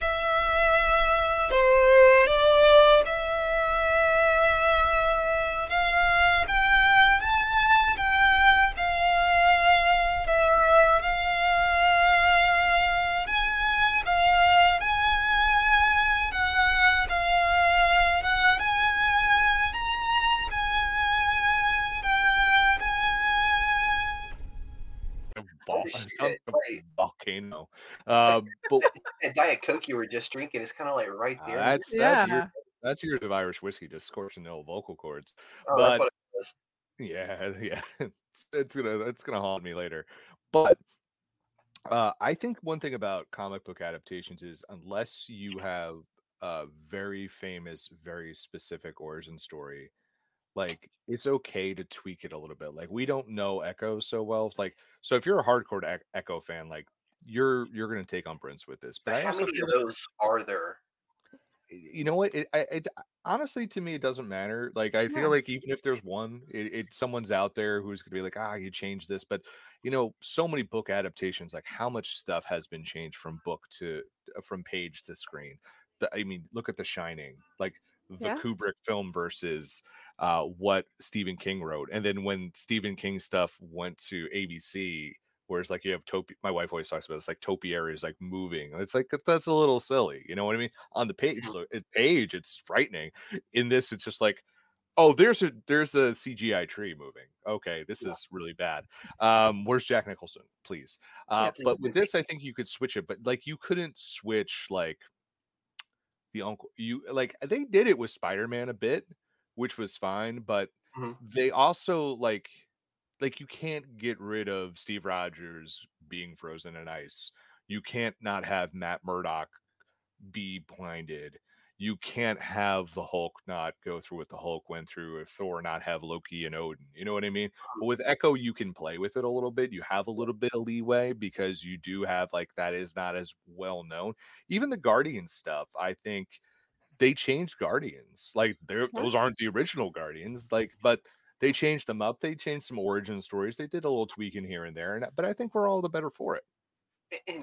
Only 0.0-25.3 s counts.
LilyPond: \new Staff \with { instrumentName = "violin" } { \time 4/4 \tempo 4 = 79 e''2 c''4 d''4 | e''2.~ e''8 f''8~ | f''8 g''4 a''4 g''4 f''8~ | f''4. e''4 f''4.~ |
f''4. gis''4 f''4 gis''8~ | gis''4. fis''4 f''4. | fis''8 gis''4. ais''4 gis''4~ | gis''4 g''4 gis''2 | }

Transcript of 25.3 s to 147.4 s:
like a, vol- sounds like a volcano. Um, but And Diet Coke you were just drinking is kind of like right uh, there. that's that's Yeah. years, that's years of Irish whiskey just scorching the old vocal cords. oh, but- that's what it was. Yeah, yeah. It's, it's gonna it's gonna haunt me later. But uh, I think one thing about comic book adaptations is unless you have a very famous, very specific origin story, like it's okay to tweak it a little bit. Like we don't know Echo so well. Like so, if you're a hardcore Echo fan, like you're you're gonna take umbrance with this. But How many of those are there? You know what it, I, it honestly to me it doesn't matter like i Yeah. feel like even if there's one it, it someone's out there who's gonna be like ah you changed this but you know so many book adaptations like how much stuff has been changed from book to uh, from page to screen the, i mean look at the shining like the Yeah. kubrick film versus uh what stephen king wrote and then when stephen king stuff went to abc Whereas like you have topi my wife always talks about this, like topiary is like moving. It's like that's a little silly, you know what I mean? On the page, page, it's frightening. In this, it's just like, oh, there's a there's a CGI tree moving. Okay, this Yeah. is really bad. Um, where's Jack Nicholson, please? Uh, please. but with this, I think you could switch it, but like you couldn't switch like the uncle. You like they did it with Spider Man a bit, which was fine, but Mhm. they also like like you can't get rid of Steve Rogers being frozen in ice. You can't not have Matt Murdock be blinded. You can't have the Hulk not go through what the Hulk went through, or Thor not have Loki and Odin. You know what I mean? But with uh-huh. Echo, you can play with it a little bit. You have a little bit of leeway because you do have like that is not as well known. Even the Guardian stuff, I think they changed Guardians. Like those aren't the original Guardians. Like, but they changed them up. They changed some origin stories. They did a little tweaking here and there. And uh, but I think we're all the better for it. and